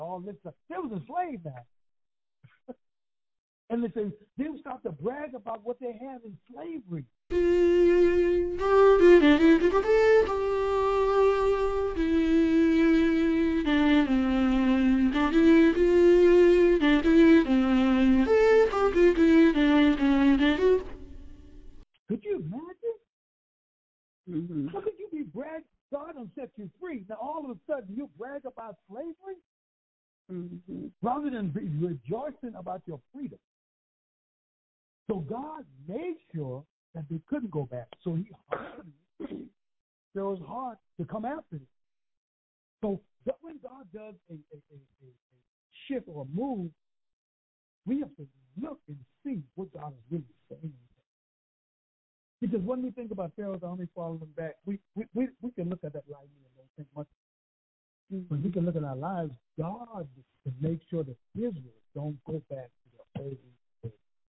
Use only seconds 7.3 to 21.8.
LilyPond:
\new Staff \with { instrumentName = "viola" } { \time 4/4 \tempo 4 = 142 f'2. g'4 | f'8 d'8 e'8 f'16 g'16 a'4 g'4~ | g'2. e'4~ | e'2. d'4 |
c'2~ c'8 d'8 e'4 | f'2~ f'8 d'8 e'4 | c'2 a'4 g'8 f'8 | e'4 d'4 cis'4 d'8 fis'8 | }